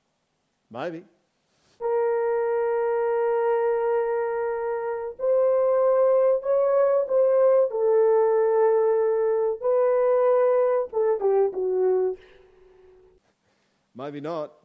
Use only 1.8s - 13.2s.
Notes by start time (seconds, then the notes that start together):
1.80 A#4
5.19 C5
6.42 C#5
7.08 C5
7.70 A4
9.60 B4
10.92 A4
11.20 G4
11.53 F#4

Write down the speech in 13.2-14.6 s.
Maybe not.